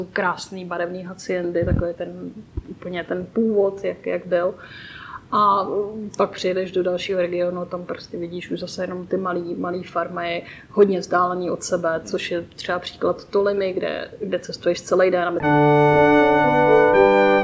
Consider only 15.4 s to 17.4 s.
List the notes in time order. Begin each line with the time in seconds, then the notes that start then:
15.40 D3 D4 A4 F#5
15.93 D4
16.18 C#4
16.43 B3 B4
16.66 A3
16.93 G3 G5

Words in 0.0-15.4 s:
krásný barevný haciendy, takový ten, úplně ten původ, jak, jak byl. A pak přijedeš do dalšího regionu, tam prostě vidíš už zase jenom ty malý, malý farmy, hodně vzdálený od sebe, což je třeba příklad Tolimy, kde, kde cestuješ celý den, aby